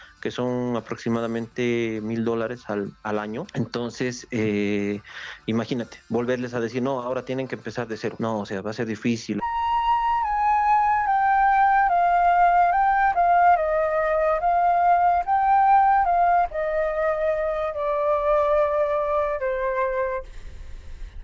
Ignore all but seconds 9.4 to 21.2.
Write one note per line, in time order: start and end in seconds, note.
9.40 10.23 A#5
10.23 11.06 G#5
11.06 11.88 G5
11.88 12.71 F5
12.71 13.13 G5
13.14 13.56 F5
13.56 14.39 D#5
14.40 15.23 F5
15.25 16.04 G5
16.04 16.46 F5
16.50 17.73 D#5
17.73 19.40 D5
19.40 20.23 C5